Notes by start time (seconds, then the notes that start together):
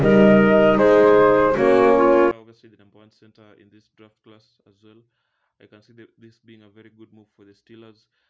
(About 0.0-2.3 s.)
0.00 G3 D#4 A#4 D#5
0.77 G#3 G#4 C5
1.53 A#3 C#4 F#4 C#5
1.96 F4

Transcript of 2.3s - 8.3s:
Obviously, the number one center in this draft class as well. I can see the, this being a very good move for the Steelers.